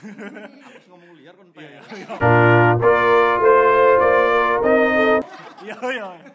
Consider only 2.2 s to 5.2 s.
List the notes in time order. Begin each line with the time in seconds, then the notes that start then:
2.20 A#2 D4 F4 A#4
2.80 A#3 F4 A#4 D5
3.39 A3 C5
3.99 A#3 D5
4.31 A#4
4.62 C4 D#4 D#5
4.95 A4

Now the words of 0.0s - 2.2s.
Aku wis ngomong liar kan iya perek.